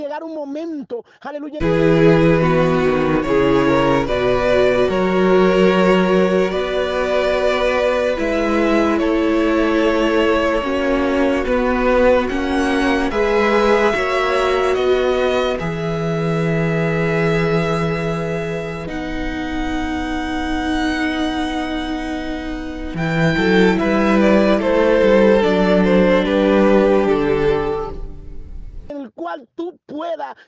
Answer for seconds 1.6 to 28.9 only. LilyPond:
<<
  \new Staff \with { instrumentName = "violin" } { \time 4/4 \tempo 4 = 73 b'2 cis''4 d''4 | cis''2 d''2 | e''4 cis''2. | b'4 fis''4 e''2 |
dis''4 e''2.~ | e''4 fis''2.~ | fis''2 g''4 e''8 d''8 | c''4 d''8 c''8 b'4 a'4 | }
  \new Staff \with { instrumentName = "violin" } { \time 4/4 gis'4 fis'4 gis'8 ais'8 b'4 | ais'2 b'2~ | b'4 a'2 fis'4~ | fis'2 b'4 cis''4 |
b'1~ | b'1~ | b'2~ b'8 a'8 b'4 | a'2 g'2 | }
  \new Staff \with { instrumentName = "viola" } { \time 4/4 e'4 b4 e'4 fis'4~ | fis'1 | e'2. cis'4 | b4 cis'4 gis'4 fis'4~ |
fis'4 gis'2.~ | gis'4 dis'2.~ | dis'2 e'2~ | e'4 d'2. | }
  \new Staff \with { instrumentName = "cello" } { \time 4/4 e4. dis8 cis4 b,4 | fis2 b2 | gis4 a2 ais4 | b4 ais4 gis4 ais4 |
b4 e2.~ | e4 b2.~ | b2 e8 fis8 g4 | a8 g8 fis4 g4 d4 | }
>>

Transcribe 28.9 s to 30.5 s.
en el cual tú puedas,